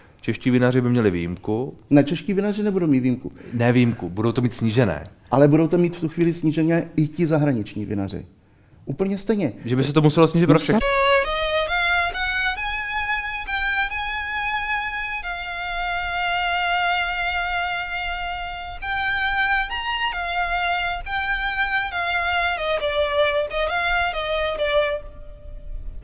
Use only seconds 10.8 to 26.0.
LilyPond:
\new Staff \with { instrumentName = "violin" } { \time 4/4 \tempo 4 = 135 cis''4 dis''4 f''4 fis''4 | gis''2 g''4 gis''4~ | gis''2 f''2~ | f''1~ |
f''2 g''2 | ais''4 f''2 g''4~ | g''4 f''4. dis''8 d''4~ | d''8 dis''8 f''4 dis''4 d''4 | }